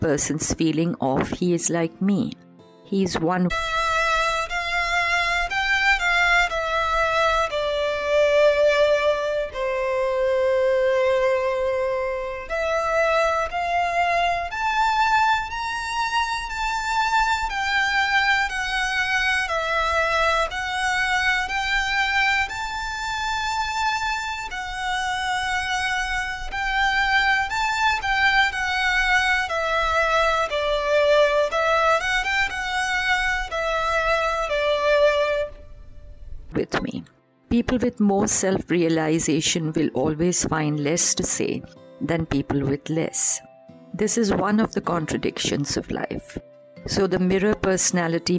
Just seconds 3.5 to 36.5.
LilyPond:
\new Staff \with { instrumentName = "violin" } { \time 4/4 \tempo 4 = 60 e''4 f''4 g''8 f''8 e''4 | d''2 c''2~ | c''4 e''4 f''4 a''4 | ais''4 a''4 g''4 fis''4 |
e''4 fis''4 g''4 a''4~ | a''4 fis''2 g''4 | a''8 g''8 fis''4 e''4 d''4 | e''8 fis''16 g''16 fis''4 e''4 d''4 | }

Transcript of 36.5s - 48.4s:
with me. People with more self realization will always find less to say than people with less. This is one of the contradictions of life. So the mirror personality